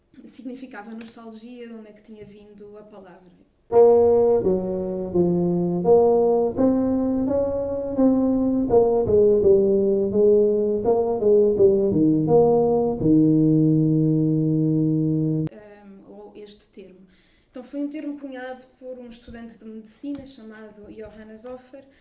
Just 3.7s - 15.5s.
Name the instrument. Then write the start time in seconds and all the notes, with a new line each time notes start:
tuba
3.71 A#3
4.43 F#3
5.13 F3
5.84 A#3
6.57 C4
7.27 C#4
7.96 C4
8.70 A#3
9.06 G#3
9.42 G3
10.11 G#3
10.84 A#3
11.19 G#3
11.57 G3
11.91 D#3
12.27 A#3
13.00 D#3